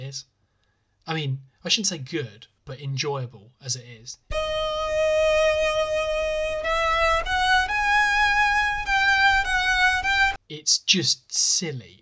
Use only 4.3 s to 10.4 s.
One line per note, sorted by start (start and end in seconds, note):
4.31 6.63 D#5
6.63 7.22 E5
7.25 7.68 F#5
7.68 8.85 G#5
8.85 9.44 G5
9.44 10.02 F#5
10.02 10.32 G5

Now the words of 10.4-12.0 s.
It's just silly.